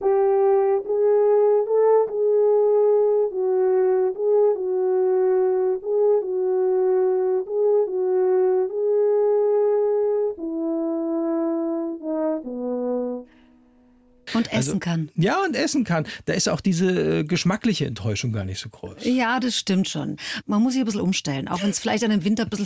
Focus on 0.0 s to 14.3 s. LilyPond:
\new Staff \with { instrumentName = "horn" } { \time 4/4 \tempo 4 = 145 g'2 gis'2 | a'4 gis'2. | fis'2 gis'4 fis'4~ | fis'2 gis'4 fis'4~ |
fis'2 gis'4 fis'4~ | fis'4 gis'2.~ | gis'4 e'2.~ | e'4 dis'4 b2 | }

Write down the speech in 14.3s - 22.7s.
Und also, essen kann. Ja, und essen kann. Da ist auch diese äh, geschmackliche Enttäuschung gar nicht so groß. Ja, das stimmt schon. Man muss sich ein bisschen umstellen, auch wenn es vielleicht an dem Winter ein bisschen